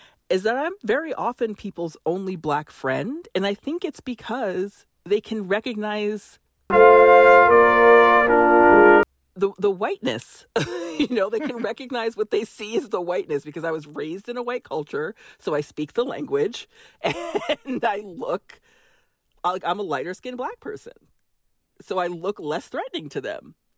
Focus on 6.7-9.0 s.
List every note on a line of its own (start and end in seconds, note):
6.70 7.48 A3
6.70 8.26 F4
6.70 7.46 C5
6.70 7.50 F5
7.46 8.65 A#3
7.46 8.24 A#4
7.46 8.28 D5
8.27 9.03 D4
8.27 9.03 F4
8.27 9.03 A#4
8.70 9.03 G#3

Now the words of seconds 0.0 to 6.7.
is that I'm very often people's only black friend. And I think it's because they can recognize